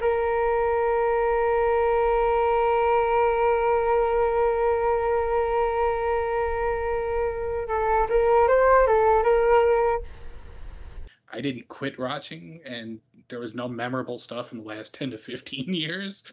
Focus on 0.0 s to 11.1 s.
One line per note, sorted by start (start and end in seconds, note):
0.00 7.68 A#4
7.68 8.07 A4
8.09 8.48 A#4
8.48 8.86 C5
8.86 9.23 A4
9.23 10.02 A#4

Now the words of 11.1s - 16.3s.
I didn't quit watching and there was no memorable stuff in the last 10 to 15 years.